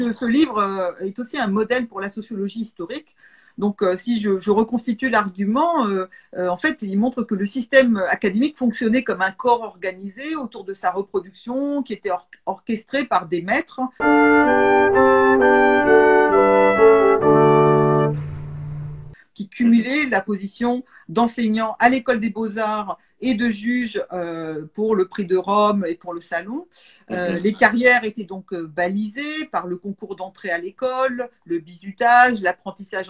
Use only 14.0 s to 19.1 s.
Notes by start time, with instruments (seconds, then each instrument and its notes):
14.00 trombone D4, tuba D4, horn A4, trumpet F5
14.43 tuba B3, horn G4, trumpet G5
14.93 trombone C4, tuba C4, trumpet A5
15.37 tuba B3, trombone D4, trumpet G5
15.84 tuba A3, horn F#4, trumpet F#5
16.28 tuba G3, horn B4, trumpet E5
16.75 tuba A3, trombone C#4, horn A4
16.99 horn G4
17.18 tuba D3, trombone A3, horn F#4, trumpet D5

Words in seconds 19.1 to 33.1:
qui cumulait la position d'enseignant à l'école des beaux-arts et de juge euh, pour le prix de Rome et pour le salon. Euh, mhm. Les carrières étaient donc euh, balisées par le concours d'entrée à l'école, le bizutage, l'apprentissage